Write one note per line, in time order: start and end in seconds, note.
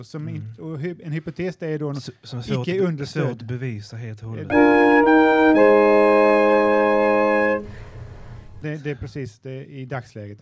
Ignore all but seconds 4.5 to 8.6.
4.50 5.02 D4
4.50 5.02 F4
4.50 5.55 A#4
4.50 5.03 G#5
5.02 7.60 D#4
5.02 5.53 D#4
5.02 5.54 G5
5.53 7.60 G#3
5.53 7.62 C5
5.53 7.61 G#5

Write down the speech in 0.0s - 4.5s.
Som Mm. inte- och hy, en hypotes det är då en, S- Som är svårt, icke understödd. svårt att bevisa helt och hållet.